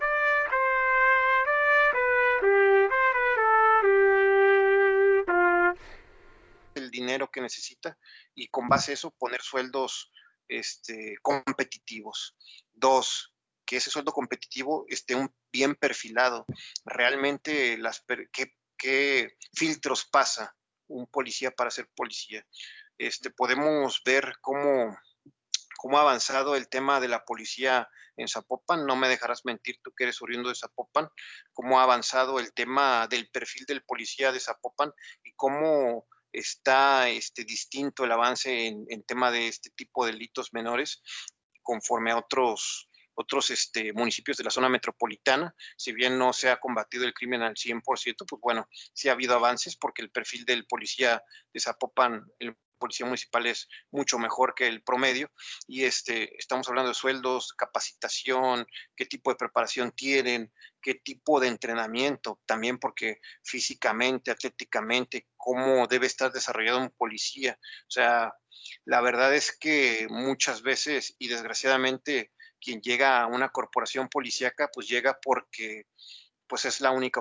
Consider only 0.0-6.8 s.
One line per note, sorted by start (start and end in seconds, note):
0.00 0.48 D5
0.51 1.45 C5
1.45 1.93 D5
1.93 2.41 B4
2.42 2.89 G4
2.90 3.13 C5
3.13 3.37 B4
3.37 3.83 A4
3.83 5.26 G4
5.28 5.75 F4